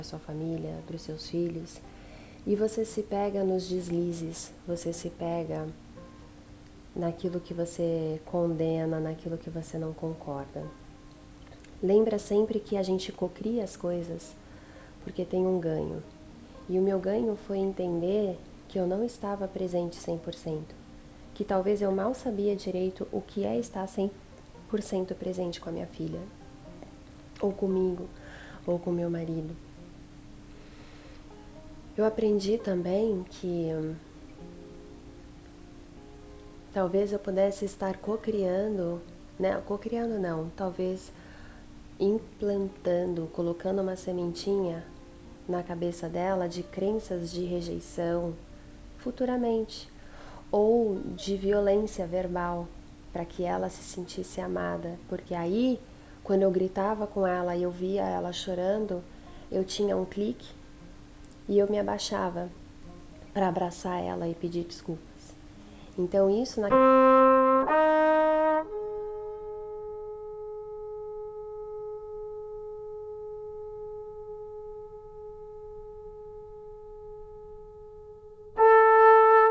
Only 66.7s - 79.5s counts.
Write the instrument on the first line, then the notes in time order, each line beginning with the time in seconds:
trombone
66.70 C4
67.69 D#4
68.64 G#4
78.57 A4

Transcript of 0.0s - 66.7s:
sua família, para os seus filhos, e você se pega nos deslizes, você se pega naquilo que você condena, naquilo que você não concorda. Lembra sempre que a gente cocria as coisas porque tem um ganho. E o meu ganho foi entender que eu não estava presente 100% que talvez eu mal sabia direito o que é estar 100% presente com a minha filha, ou comigo, ou com meu marido. Eu aprendi também que hum, talvez eu pudesse estar co-criando, né? Co-criando não, talvez implantando, colocando uma sementinha na cabeça dela de crenças de rejeição futuramente ou de violência verbal para que ela se sentisse amada, porque aí quando eu gritava com ela e eu via ela chorando, eu tinha um clique e eu me abaixava para abraçar ela e pedir desculpas. Então isso na